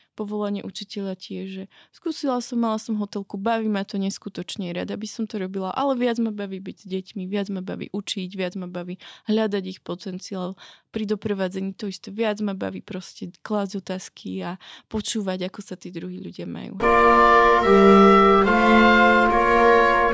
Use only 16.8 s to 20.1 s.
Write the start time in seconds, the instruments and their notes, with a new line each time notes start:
16.80 double bass A#3, trombone F4, viola A#4, oboe D5
17.62 double bass G3, trombone G4, oboe E5
18.43 double bass A3, trombone F4, viola C5, oboe F5
19.29 double bass A#3, viola A#4, oboe C#5